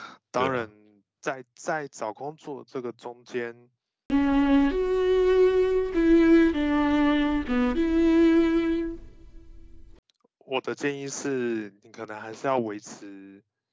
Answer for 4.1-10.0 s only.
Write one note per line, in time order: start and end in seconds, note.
4.10 4.71 C#4
4.71 5.92 F#4
5.94 6.53 E4
6.53 7.44 D4
7.48 7.75 B3
7.75 8.96 E4